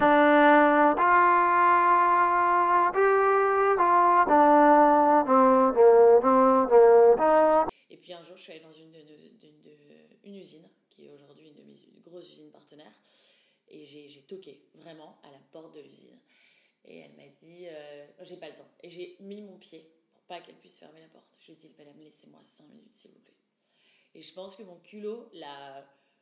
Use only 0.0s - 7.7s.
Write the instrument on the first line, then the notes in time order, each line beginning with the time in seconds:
trombone
0.00 D4
0.98 F4
2.94 G4
3.78 F4
4.28 D4
5.25 C4
5.73 A#3
6.21 C4
6.68 A#3
7.18 D#4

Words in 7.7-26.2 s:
Et puis un jour, je suis allée dans une, une usine, qui est aujourd'hui une, une, grosse usine partenaire, et j'ai toqué vraiment à la porte de l'usine. Et elle m'a dit, euh, j'ai pas le temps. Et j'ai mis mon pied pour pas qu'elle puisse fermer la porte. Je lui ai dit, madame, laissez-moi 5 minutes, s'il vous plaît. Et je pense que mon culot l'a